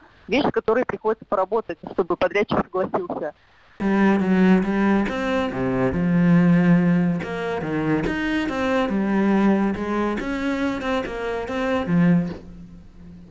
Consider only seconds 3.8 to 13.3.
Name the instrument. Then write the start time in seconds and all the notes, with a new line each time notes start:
cello
3.80 G3
4.20 F#3
4.63 G3
5.08 C4
5.52 C3
5.92 F3
7.23 A#3
7.61 D#3
8.06 D#4
8.48 C4
8.89 G3
9.75 G#3
10.20 C#4
10.81 C4
11.06 A#3
11.48 C4
11.86 F3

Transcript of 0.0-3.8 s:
вещь, с которой приходится поработать, чтобы подрядчик согласился